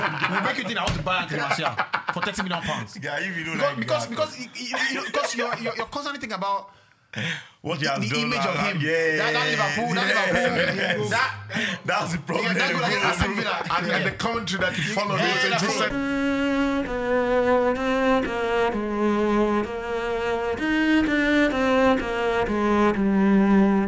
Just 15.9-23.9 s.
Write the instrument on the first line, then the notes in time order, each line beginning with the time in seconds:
cello
15.90 C#4
16.86 B3
17.76 C4
18.25 A#3
18.72 G#3
19.64 A#3
20.58 D#4
21.06 D4
21.51 C4
21.99 A#3
22.47 G#3
22.94 G3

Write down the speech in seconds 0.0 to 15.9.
will make you think I want to buy Anthony Martial for 30 million pounds? yeah, if you don't Because like because that, because, you- you- because you're, you're you're constantly thinking about what he the, the done, image of him. yeah, that, that Liverpool, that Liverpool, that that's the problem. Yeah, that goal against Aston bro. And, and the commentary that he followed Yeah, it, yeah, and that he followed said,